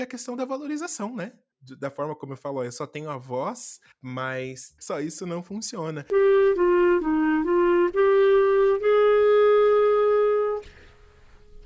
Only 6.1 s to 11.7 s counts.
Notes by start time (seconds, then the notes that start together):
6.10 G4
6.55 F4
7.00 D#4
7.43 F4
7.93 G4
8.79 G#4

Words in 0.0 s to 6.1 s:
é a questão da valorização, né? Da forma como eu falo, eu só tenho a voz, mas só isso não funciona.